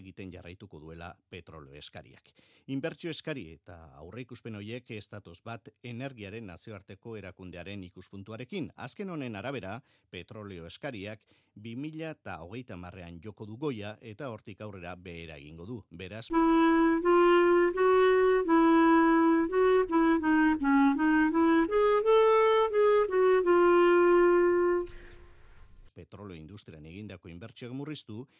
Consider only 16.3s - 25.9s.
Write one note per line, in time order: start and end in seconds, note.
16.30 17.01 E4
17.01 17.73 F4
17.73 18.44 F#4
18.44 19.48 E4
19.48 19.84 F#4
19.89 20.19 E4
20.19 20.55 D#4
20.60 20.95 C#4
20.95 21.30 D#4
21.30 21.66 E4
21.67 22.02 G#4
22.02 22.70 A4
22.70 23.06 G#4
23.08 23.43 F#4
23.43 24.86 F4